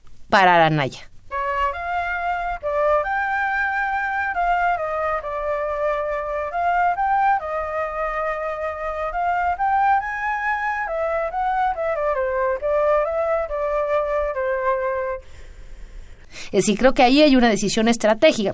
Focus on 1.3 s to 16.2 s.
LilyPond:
\new Staff \with { instrumentName = "flute" } { \time 4/4 \tempo 4 = 138 cis''4 f''2 d''4 | g''2. f''4 | dis''4 d''2. | f''4 g''4 dis''2~ |
dis''2 f''4 g''4 | gis''2 e''4 fis''4 | e''8 d''8 c''4 d''4 e''4 | d''2 c''2 | }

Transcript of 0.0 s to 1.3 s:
parar a Naya.